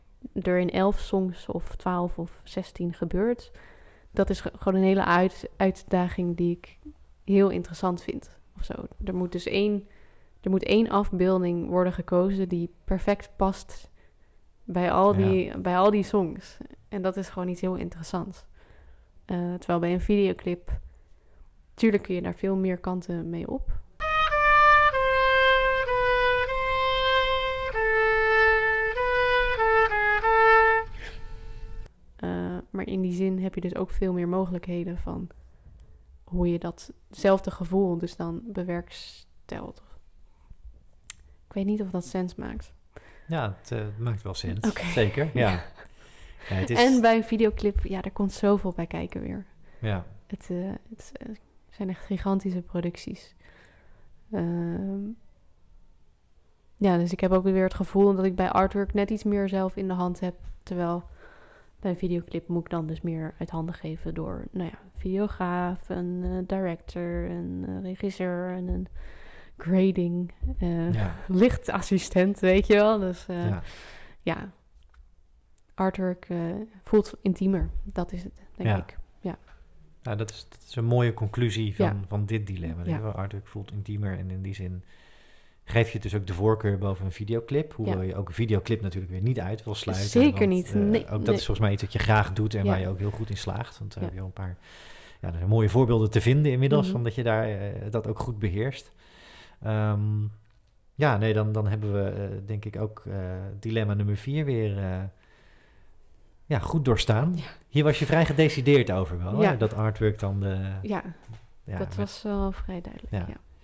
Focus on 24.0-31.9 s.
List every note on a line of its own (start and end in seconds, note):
24.00 24.30 D#5
24.30 24.92 D5
24.92 25.86 C5
25.86 26.47 B4
26.47 27.72 C5
27.73 28.95 A4
28.95 29.57 B4
29.57 29.88 A4
29.89 30.21 G#4
30.22 30.84 A4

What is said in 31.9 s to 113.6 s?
Eh, maar in die zin heb je dus ook veel meer mogelijkheden van hoe je datzelfde gevoel dus dan bewerkstelt. Ik weet niet of dat sens maakt. ja het eh, maakt wel sens. Zeker, ja. ja het is, En bij een videoclip, ja, er komt zoveel bij kijken weer. ja. Het, eh, het zijn echt gigantische producties. Ehm, ja, dus ik heb ook weer het gevoel dat ik bij artwork net iets meer zelf in de hand heb. Terwijl bij een videoclip moet ik dan dus meer uit handen geven door, nou ja, een videograaf, een eh, director, een eh, regisseur en een grading, eh, ja, lichtassistent, weet je wel. Dus ja. ja, artwork voelt intiemer. Dat is het, denk Ja. ik. Nou, dat, is, dat is een mooie conclusie van, Ja. van dit dilemma. Ja. Ja. Artwork voelt intiemer en in die zin geef je dus ook de voorkeur boven een videoclip. Hoewel Ja. je ook een videoclip natuurlijk weer niet uit wil sluiten. Zeker want, niet. eh, Nee, ook dat nee. is volgens mij iets wat je graag doet en Ja. waar je ook heel goed in slaagt. Want daar Ja. heb je al een paar ja, er zijn mooie voorbeelden te vinden inmiddels, Mhm. van dat je daar eh, dat ook goed beheerst. Ehm, ja, nee, dan, dan hebben we eh, denk ik ook dilemma nummer vier weer ja, goed doorstaan. Hier was je vrij gedecideerd over wel, Ja. hè? dat artwork dan de... Ja, ja, dat was wel vrij duidelijk.